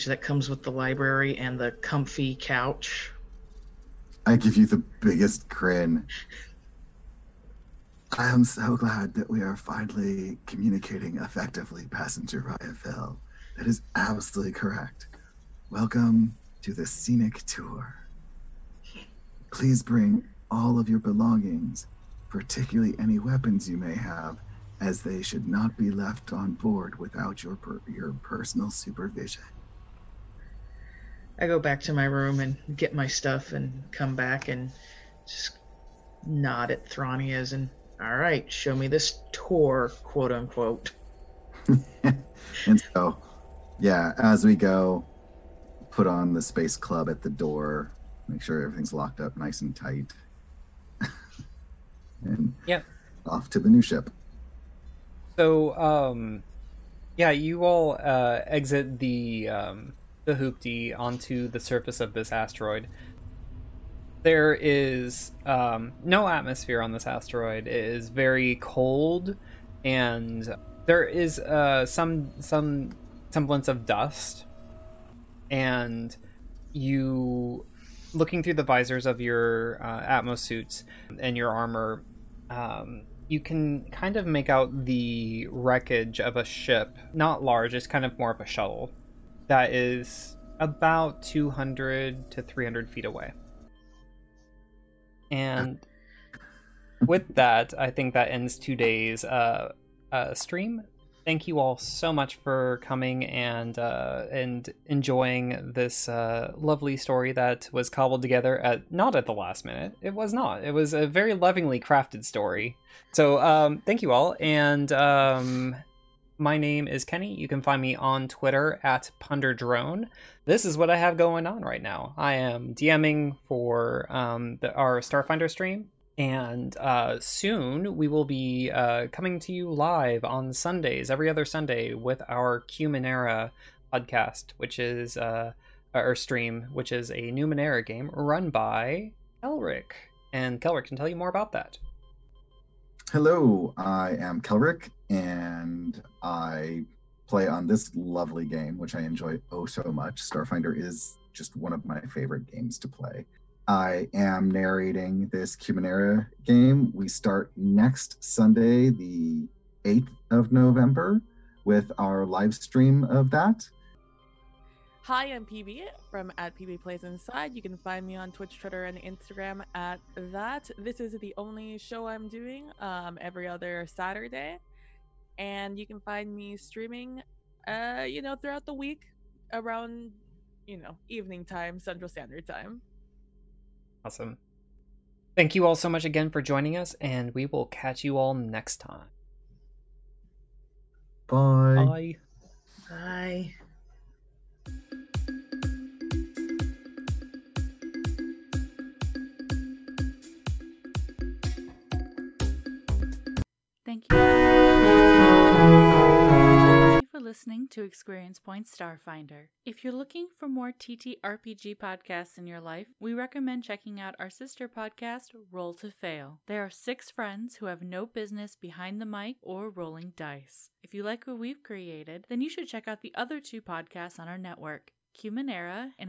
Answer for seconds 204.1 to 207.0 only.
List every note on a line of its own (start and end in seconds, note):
204.10 204.82 B3
204.10 205.55 D#4
204.10 204.85 F#4
204.10 206.30 B4
204.82 205.18 G#3
204.82 206.65 G#4
205.18 205.55 F#3
205.56 205.92 E3
205.56 207.00 E4
205.93 206.29 D#3
206.29 207.00 C#3
206.29 207.00 C#5
206.65 207.00 A#4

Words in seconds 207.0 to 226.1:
you for listening to Experience Point Starfinder. If you're looking for more TTRPG podcasts in your life, we recommend checking out our sister podcast, Roll to Fail. There are six friends who have no business behind the mic or rolling dice. If you like what we've created, then you should check out the other two podcasts on our network. Cumanera, an